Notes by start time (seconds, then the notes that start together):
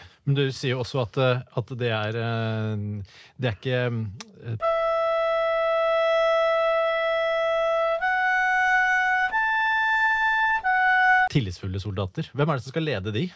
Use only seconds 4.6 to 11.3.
4.60 E5
7.99 F#5
9.30 A5
10.62 F#5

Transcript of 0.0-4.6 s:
Men du sier jo også at, eh, at det, er, eh, det er ikke eh,